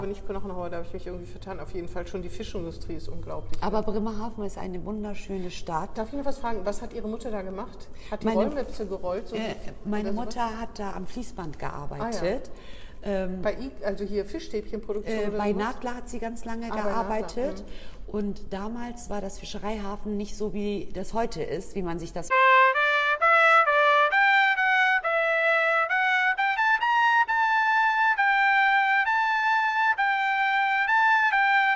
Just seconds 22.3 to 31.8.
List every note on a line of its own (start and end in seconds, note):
22.30 22.74 C5
22.74 23.19 D5
23.20 23.65 E5
23.65 24.10 D5
24.11 24.56 G5
24.56 25.01 F#5
25.03 25.89 E5
25.89 26.34 F#5
26.37 26.57 G5
26.57 26.79 A5
26.80 27.25 A#5
27.27 28.16 A5
28.16 29.05 G5
29.05 29.95 A5
29.97 30.87 G5
30.87 31.31 A5
31.31 31.76 G5